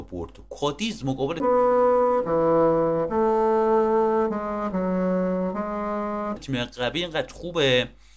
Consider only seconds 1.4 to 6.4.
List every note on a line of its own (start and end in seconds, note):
1.40 2.22 B3
2.25 3.07 E3
3.09 4.29 A3
4.29 4.70 G#3
4.71 5.53 F#3
5.53 6.35 G#3